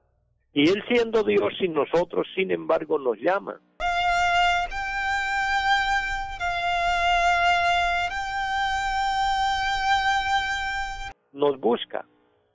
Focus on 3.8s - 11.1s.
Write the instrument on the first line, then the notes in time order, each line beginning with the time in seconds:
violin
3.80 F5
4.70 G5
6.39 F5
8.10 G5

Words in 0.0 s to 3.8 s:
Y Él siendo Dios sin nosotros, sin embargo, nos llama,